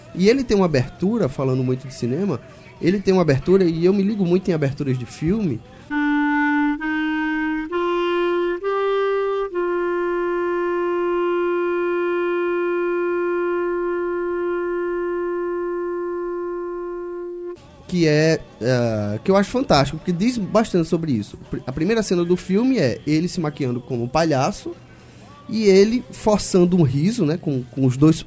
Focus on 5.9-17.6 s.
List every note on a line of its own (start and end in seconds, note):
5.90 6.78 D4
6.78 7.67 D#4
7.69 8.59 F4
8.61 9.50 G4
9.50 17.56 F4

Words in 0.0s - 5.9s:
E ele tem uma abertura, falando muito de cinema, ele tem uma abertura, e eu me ligo muito em aberturas de filme,